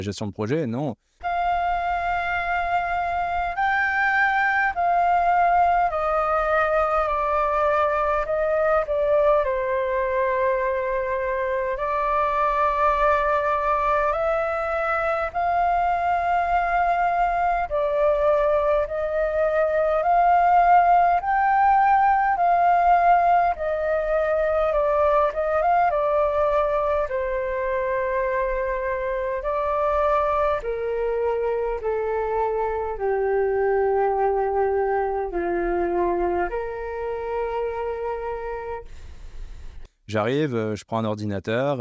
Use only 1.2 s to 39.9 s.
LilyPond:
\new Staff \with { instrumentName = "flute" } { \time 4/4 \tempo 4 = 51 f''2 g''4 f''4 | dis''4 d''4 dis''8 d''8 c''4~ | c''4 d''2 e''4 | f''2 d''4 dis''4 |
f''4 g''4 f''4 dis''4 | d''8 dis''16 f''16 d''4 c''2 | d''4 ais'4 a'4 g'4~ | g'4 f'4 ais'2 | }